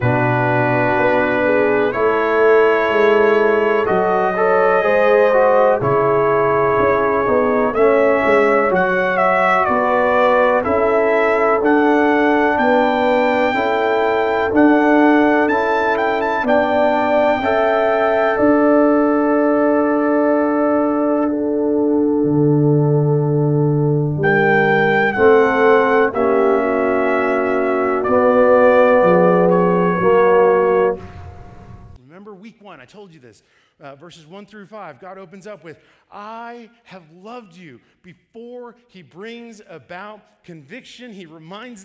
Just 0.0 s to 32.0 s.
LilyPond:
<<
  \new Staff \with { instrumentName = "trumpet" } { \time 4/4 \tempo 4 = 62 b'2 cis''2 | dis''2 cis''2 | e''4 fis''8 e''8 d''4 e''4 | fis''4 g''2 fis''4 |
a''8 g''16 a''16 g''2 fis''4~ | fis''1~ | fis''4 g''4 fis''4 e''4~ | e''4 d''4. cis''4. | }
  \new Staff \with { instrumentName = "horn" } { \time 4/4 fis'4. gis'8 a'2~ | a'8 cis''8 c''4 gis'2 | cis''2 b'4 a'4~ | a'4 b'4 a'2~ |
a'4 d''4 e''4 d''4~ | d''2 a'2~ | a'4 ais'4 a'4 g'8 fis'8~ | fis'2 gis'4 fis'4 | }
  \new Staff \with { instrumentName = "trombone" } { \time 4/4 d'2 e'2 | fis'8 a'8 gis'8 fis'8 e'4. dis'8 | cis'4 fis'2 e'4 | d'2 e'4 d'4 |
e'4 d'4 a'2~ | a'2 d'2~ | d'2 c'4 cis'4~ | cis'4 b2 ais4 | }
  \new Staff \with { instrumentName = "tuba" } { \time 4/4 b,4 b4 a4 gis4 | fis4 gis4 cis4 cis'8 b8 | a8 gis8 fis4 b4 cis'4 | d'4 b4 cis'4 d'4 |
cis'4 b4 cis'4 d'4~ | d'2. d4~ | d4 g4 a4 ais4~ | ais4 b4 f4 fis4 | }
>>